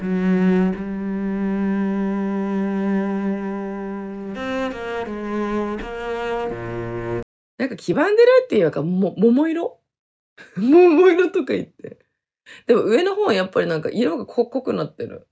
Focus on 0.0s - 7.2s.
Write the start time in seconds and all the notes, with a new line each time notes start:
0.00 F#3
0.75 G3
4.35 C4
4.72 A#3
5.06 G#3
5.81 A#3
6.50 A#2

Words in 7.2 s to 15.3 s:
なんか黄ばんでるっていうか、も、桃色？桃色とか言って。でも上の方はやっぱりなんか色が濃くなってる。